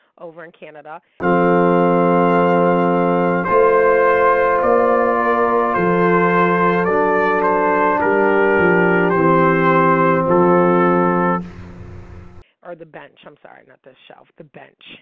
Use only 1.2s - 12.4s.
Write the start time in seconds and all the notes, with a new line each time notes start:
1.20 F3 C4 A4 F5
3.44 A3 F4 C5
4.62 A#3 D5
5.18 A#4
5.73 F3 A4 C5
6.84 F#3 D4 D5
7.42 C5
7.98 G3 G4 A#4
8.58 F3
9.10 E3 C4 C5
10.25 F3 F4 A4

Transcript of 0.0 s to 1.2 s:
over in Canada,